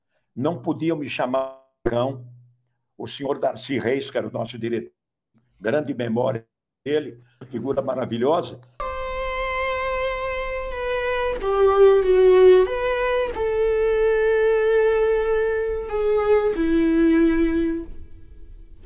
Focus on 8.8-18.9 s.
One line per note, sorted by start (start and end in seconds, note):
8.80 10.71 C5
10.71 11.36 B4
11.41 12.02 G4
12.02 12.66 F#4
12.66 13.30 B4
13.34 15.89 A4
15.89 16.53 G#4
16.55 17.84 E4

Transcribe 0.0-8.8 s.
Não podiam me chamar. O senhor Darcy Reis, que era o nosso diretor, grande memória dele, figura maravilhosa,